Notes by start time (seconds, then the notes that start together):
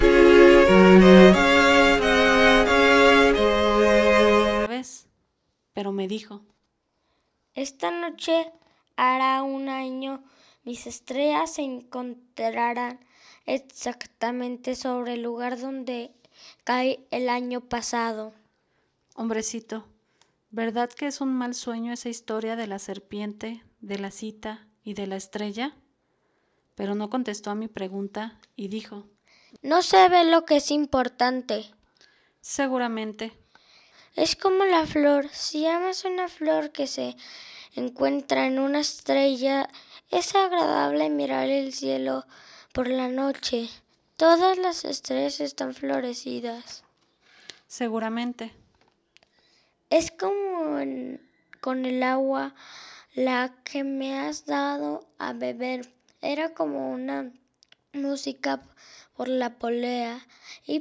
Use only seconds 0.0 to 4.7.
0.00 C#4 F4 G#4 C#5
0.65 F#3 F#4 A#4
0.99 C5 D#5
1.31 C#4 G#4 C#5 F5
1.98 C4 D#5 F#5
2.65 C#4 C#5 F5
3.34 G#3 C5 D#5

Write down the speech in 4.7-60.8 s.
vez. Pero me dijo, Esta noche hará un año mis estrellas se encontrarán exactamente sobre el lugar donde cae el año pasado. Hombrecito, ¿verdad que es un mal sueño esa historia de la serpiente, de la cita y de la estrella? Pero no contestó a mi pregunta y dijo, No se ve lo que es importante. Seguramente. Es como la flor. Si amas una flor que se encuentra en una estrella, es agradable mirar el cielo por la noche. Todas las estrellas están florecidas. Seguramente. Es como con el agua la que me has dado a beber. Era como una música por la polea y